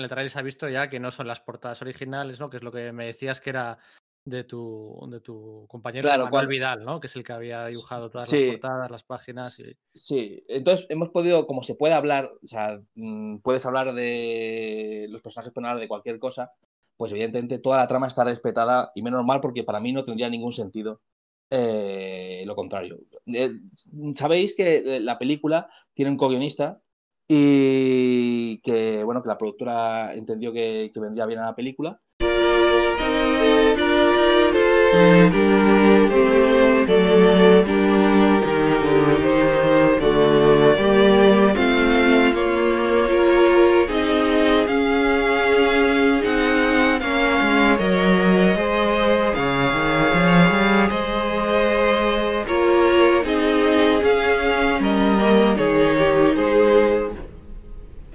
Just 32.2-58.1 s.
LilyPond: <<
  \new Staff \with { instrumentName = "violin" } { \time 4/4 \tempo 4 = 77 d''4 dis''4 d''4 c''4 | ais'4 c''4 d''4 ais'4~ | ais'4 c''4 d''2 | f''4 cis''2 dis''4 |
f''2 fis''4 f''4 | dis''2 f''2 | dis''2 cis''4 dis''4 | f''4 dis''4 cis''4 c''4 | }
  \new Staff \with { instrumentName = "violin" } { \time 4/4 ais'4. a'8 ais'4 a'4 | g'2 a'4 g'4~ | g'2 fis'4 g'4 | f'2 ais'4 gis'4~ |
gis'2. cis''4~ | cis''4 c''4 cis''2 | c''2 ais'4 gis'4~ | gis'4 ais'4 gis'8 g'8 gis'4 | }
  \new Staff \with { instrumentName = "viola" } { \time 4/4 f'4 dis'4 f'4. dis'8 | d'4 c'4 a4 d'4 | dis'2 a4 ais4 | c'4 ais4 f'4 dis'4 |
cis'2 dis'4 cis'4 | ais'4 gis'2.~ | gis'2 f'4 dis'4 | cis'4. ais8 dis'2 | }
  \new Staff \with { instrumentName = "cello" } { \time 4/4 ais4 c'4 d'8 dis'8 f'8 f8 | g4 a4 fis4 g4 | dis8 d8 dis4 d4 g4 | a4 ais2 c'4 |
cis'2 c'4 ais8 gis8 | fis4 gis4 cis8 dis8 f8 g8 | gis2 ais4 c'4 | cis'4 g4 dis4 gis4 | }
>>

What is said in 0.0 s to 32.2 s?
en el tráiler se ha visto ya que no son las portadas originales, ¿no? Que es lo que me decías que era de tu, de tu compañero claro, Manuel cual... Vidal, ¿no? Que es el que había dibujado todas sí. las portadas, las páginas. Y... Sí, entonces hemos podido, como se puede hablar, o sea, mmm, puedes hablar de los personajes pueden hablar de cualquier cosa, pues evidentemente toda la trama está respetada y menos mal porque para mí no tendría ningún sentido eh, lo contrario. Eh, Sabéis que la película tiene un co-guionista y que, bueno, que la productora entendió que, que vendría bien a la película